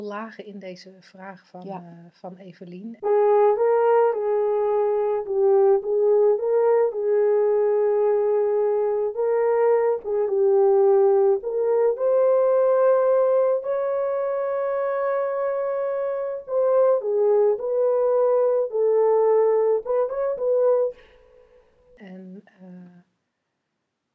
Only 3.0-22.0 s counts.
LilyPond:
\new Staff \with { instrumentName = "horn" } { \time 4/4 \tempo 4 = 107 gis'4 ais'4 gis'2 | g'4 gis'4 ais'4 gis'4~ | gis'2. ais'4~ | ais'8 gis'8 g'2 ais'4 |
c''2. cis''4~ | cis''1 | c''4 gis'4 b'2 | a'2 b'8 cis''8 b'4 | }